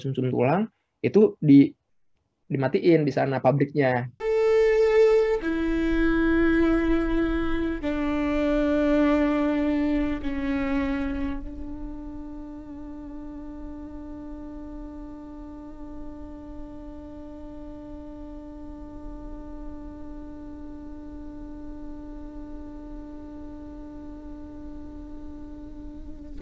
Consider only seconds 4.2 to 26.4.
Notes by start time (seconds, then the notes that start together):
4.20 A4
5.42 E4
7.81 D4
10.22 C#4
11.40 D4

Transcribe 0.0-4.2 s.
sumsum tulang itu di dimatiin di sana pabriknya